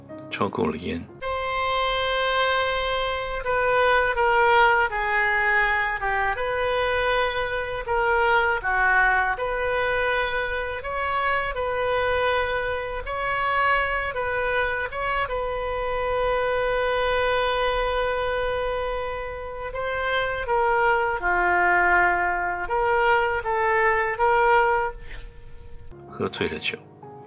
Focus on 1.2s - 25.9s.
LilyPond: \new Staff \with { instrumentName = "oboe" } { \time 4/4 \tempo 4 = 81 c''2. b'4 | ais'4 gis'4. g'8 b'4~ | b'4 ais'4 fis'4 b'4~ | b'4 cis''4 b'2 |
cis''4. b'4 cis''8 b'4~ | b'1~ | b'4 c''4 ais'4 f'4~ | f'4 ais'4 a'4 ais'4 | }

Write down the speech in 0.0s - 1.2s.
抽够了烟，